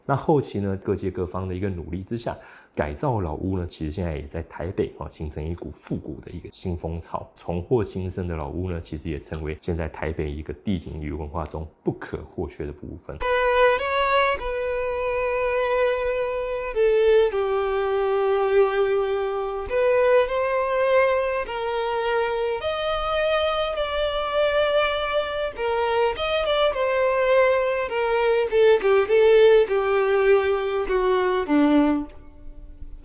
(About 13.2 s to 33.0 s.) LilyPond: \new Staff \with { instrumentName = "violin" } { \time 4/4 \tempo 4 = 102 b'4 cis''4 b'2~ | b'2 a'4 g'4~ | g'2. b'4 | c''2 ais'2 |
dis''2 d''2~ | d''4 ais'4 dis''8 d''8 c''4~ | c''4 ais'4 a'8 g'8 a'4 | g'2 fis'4 d'4 | }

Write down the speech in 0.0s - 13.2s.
那后期呢，各界各方的一个努力之下，改造老屋呢，其实现在也在台北啊，形成一股复古的一个新风潮。重获新生的老屋呢，其实也成为现在台北一个地景与文化中不可或缺的部分。